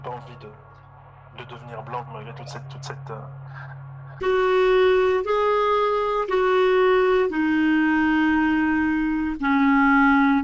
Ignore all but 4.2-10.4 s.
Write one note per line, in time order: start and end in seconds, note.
4.20 5.24 F#4
5.24 6.27 G#4
6.28 7.29 F#4
7.29 9.36 D#4
9.40 10.44 C#4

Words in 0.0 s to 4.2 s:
pas envie de, de devenir blanc, malgré toute euh,